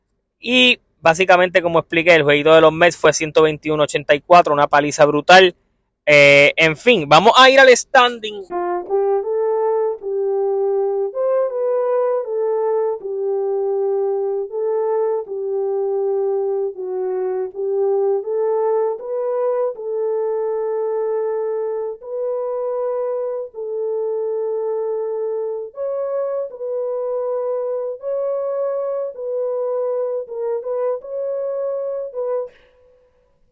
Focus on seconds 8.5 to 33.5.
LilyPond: \new Staff \with { instrumentName = "horn" } { \time 4/4 \tempo 4 = 80 f'8 g'8 a'4 g'4. c''8 | b'4 a'4 g'2 | a'4 g'2 fis'4 | g'4 a'4 b'4 a'4~ |
a'2 b'2 | a'2. cis''4 | b'2 cis''4. b'8~ | b'4 ais'8 b'8 cis''4. b'8 | }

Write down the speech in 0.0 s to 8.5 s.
Y básicamente, como expliqué, el jueguito de los Mets fue 121-84, una paliza brutal. en fin, vamos a ir al standing